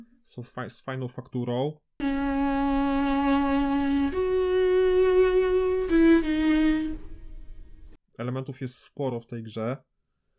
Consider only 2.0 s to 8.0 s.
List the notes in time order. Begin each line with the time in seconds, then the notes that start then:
2.00 C#4
4.12 F#4
5.89 E4
6.22 D#4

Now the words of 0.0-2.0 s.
Są z fajną fakturą.